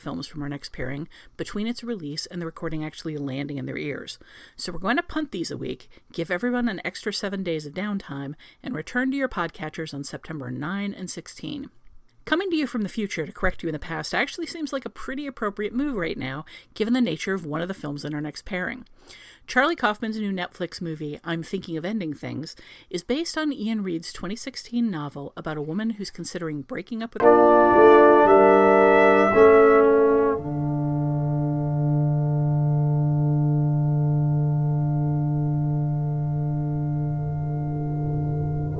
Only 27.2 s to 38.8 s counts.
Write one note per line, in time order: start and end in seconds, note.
27.20 27.73 A#3
27.20 29.31 D4
27.20 28.26 F4
27.20 28.27 D5
27.75 28.24 A3
28.24 29.30 G3
28.24 29.31 A#4
28.24 29.84 E5
29.31 30.37 A3
29.31 30.37 C#4
29.31 38.78 A4
29.84 38.79 F5
30.37 38.79 D3
30.37 38.79 D4